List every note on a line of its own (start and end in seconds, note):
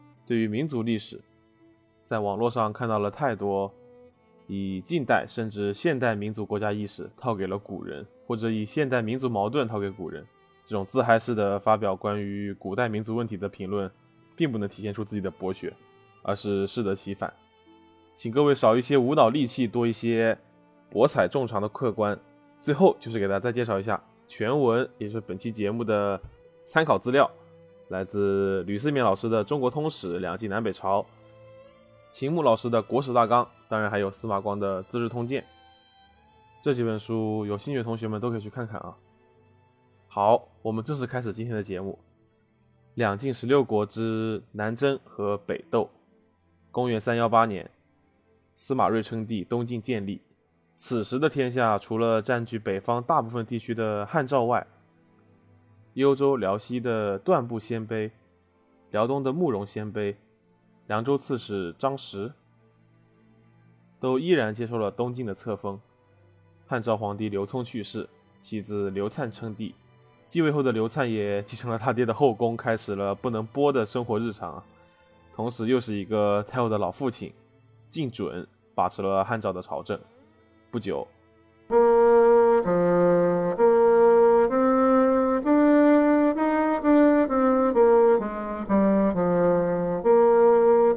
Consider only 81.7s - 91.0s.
81.70 82.62 A#3
82.64 83.56 F3
83.57 84.49 A#3
84.49 85.41 C4
85.44 86.35 D4
86.35 86.81 D#4
86.82 87.28 D4
87.28 87.73 C4
87.73 88.19 A#3
88.19 88.65 G#3
88.68 89.13 G3
89.13 90.02 F3
90.02 90.95 A#3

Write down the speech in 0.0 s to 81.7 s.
对于民族历史，在网络上看到了太多以近代甚至现代民族国家意识套给了古人，或者以现代民族矛盾套给古人。这种自嗨式的发表关于古代民族问题的评论，并不能体现出自己的博学，而是适得其反。请各位少一些无脑戾气，多一些博采众长的客观。最后就是给大家再介绍一下全文，也是本期节目的参考资料，来自吕思勉老师的《中国通史·两晋南北朝》，秦牧老师的《国史大纲》，当然还有司马光的《资治通鉴》。这几本书有兴趣的同学们都可以去看看啊。好，我们正式开始今天的节目。两晋十六国之南征和北斗。公元三幺八年，司马睿称帝，东晋建立。此时的天下，除了占据北方大部分地区的汉赵外，幽州、辽西的段部鲜卑，辽东的慕容鲜卑，凉州刺史张实，都依然接受了东晋的册封。汉昭皇帝刘聪去世，其子刘粲称帝。继位后的刘灿也继承了他爹的后宫，开始了不能播的生活日常。同时，又是一个太后的老父亲，靳准把持了汉朝的朝政。不久，